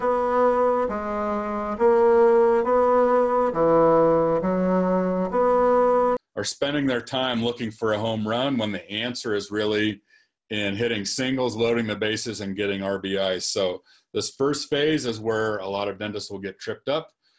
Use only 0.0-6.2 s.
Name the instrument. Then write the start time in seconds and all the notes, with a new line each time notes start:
bassoon
0.00 B3
0.88 G#3
1.78 A#3
2.64 B3
3.53 E3
4.41 F#3
5.31 B3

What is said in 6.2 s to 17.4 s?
are spending their time looking for a home run when the answer is really in hitting singles loading the bases and getting rbis so this first phase is where a lot of dentists will get tripped up